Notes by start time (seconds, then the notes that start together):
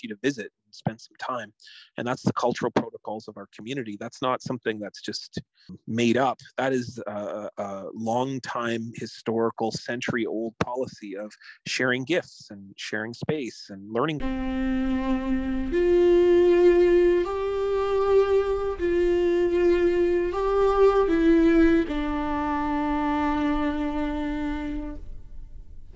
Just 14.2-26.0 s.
14.20 C4
15.72 F4
17.24 G4
18.78 F4
20.32 G4
21.08 E4
21.87 D4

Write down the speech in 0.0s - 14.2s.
you to visit and spend some time. And that's the cultural protocols of our community. That's not something that's just made up. That is a, a long time historical, century old policy of sharing gifts and sharing space and learning